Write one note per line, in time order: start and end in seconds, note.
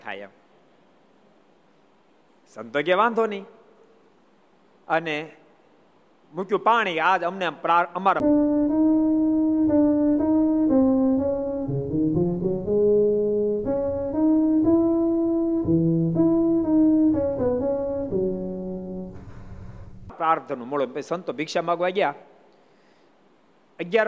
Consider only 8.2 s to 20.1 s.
8.20 8.68 D4
8.68 9.68 D#4
9.68 10.17 D4
10.19 10.68 D#4
10.69 11.18 C4
11.18 11.67 C#4
11.67 11.89 C#3
11.89 12.14 D#3
12.14 12.39 F3
12.42 12.65 F#3
12.65 13.64 G#3
13.64 14.13 C#4
14.13 14.62 D#4
14.64 15.63 E4
15.64 16.14 E3
16.15 16.63 E4
16.63 17.13 D#4
17.13 17.38 C#4
17.38 17.59 B3
17.59 18.09 C#4
18.11 19.10 F#3